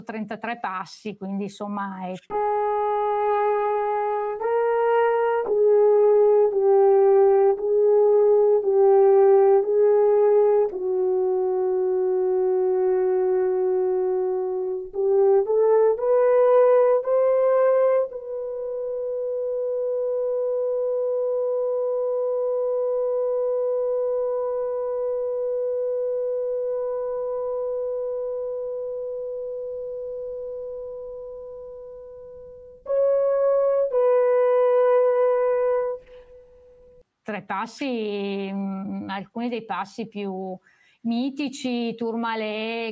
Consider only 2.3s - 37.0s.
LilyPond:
\new Staff \with { instrumentName = "horn" } { \time 4/4 \tempo 4 = 57 gis'2 ais'4 gis'4 | g'4 gis'4 g'4 gis'4 | fis'1 | g'8 a'8 b'4 c''4 b'4~ |
b'1~ | b'1~ | b'1~ | b'4 cis''4 b'2 | }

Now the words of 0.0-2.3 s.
33 passi, quindi insomma,